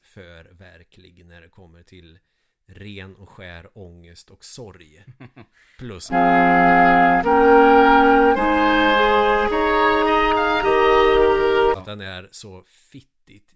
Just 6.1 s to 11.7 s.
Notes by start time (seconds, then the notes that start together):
6.10 F3 C4 G#4 F5
7.22 A#3 C#4 A#4 G5
8.35 G#3 D#4 C5 G#5
8.94 G#4
9.50 D#4 C#5 A#5
10.06 D#5
10.36 F5
10.61 D#3 G4 D#5
11.20 A#4